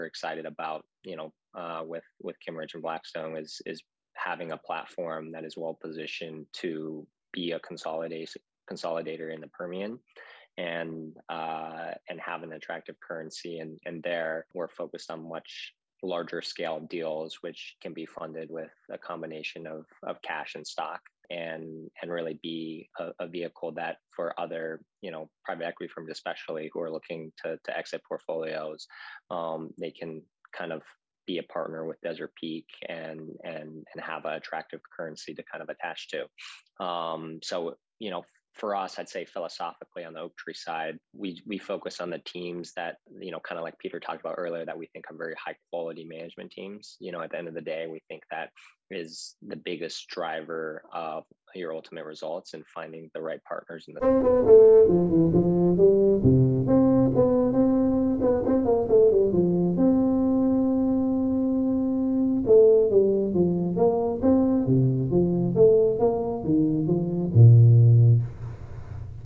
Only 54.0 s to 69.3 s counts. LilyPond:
\new Staff \with { instrumentName = "tuba" } { \time 4/4 \tempo 4 = 135 c'8 b8 a4 f8 e8 f4 | g4 c4 c'4 b4 | c'4. b8 c'8 ais8 a8 g8 | f4 c'2.~ |
c'2. a4 | g4 f4 ais4 c'4 | c4 f4 a4 ais4 | dis4 f4 ais,2 | }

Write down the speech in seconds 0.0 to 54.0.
excited about, you know, uh, with with Kimmeridge and Blackstone is is having a platform that is well positioned to be a consolidation consolidator in the Permian and uh, and have an attractive currency and and there we're focused on much larger scale deals, which can be funded with a combination of, of cash and stock and and really be a, a, vehicle that for other you know private equity firms especially who are looking to, to exit portfolios um, they can kind of be a partner with desert peak and and and have an attractive currency to kind of attach to. Um, so you know for us, I'd say philosophically on the Oaktree side, we we focus on the teams that you know, kind of like Peter talked about earlier, that we think are very high quality management teams. You know, at the end of the day, we think that is the biggest driver of your ultimate results and finding the right partners in the